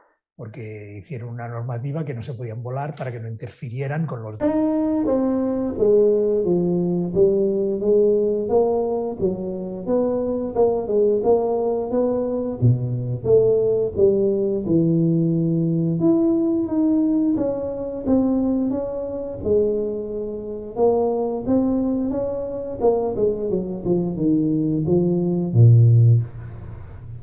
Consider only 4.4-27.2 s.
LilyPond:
\new Staff \with { instrumentName = "tuba" } { \time 4/4 \tempo 4 = 88 dis'4 c'4 gis4 f4 | g4 gis4 ais4 fis4 | b4 ais8 gis8 ais4 b4 | b,4 a4 g4 e4~ |
e4 e'4 dis'4 cis'4 | c'4 cis'4 gis2 | ais4 c'4 cis'4 ais8 gis8 | fis8 f8 dis4 f4 ais,4 | }